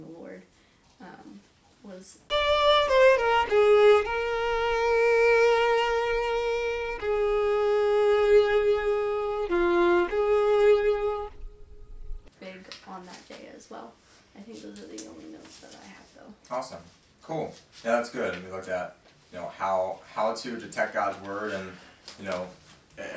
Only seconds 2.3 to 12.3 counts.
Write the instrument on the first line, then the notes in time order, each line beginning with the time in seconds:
violin
2.30 D5
2.88 C5
3.17 A#4
3.49 G#4
4.05 A#4
7.00 G#4
9.49 F4
10.10 G#4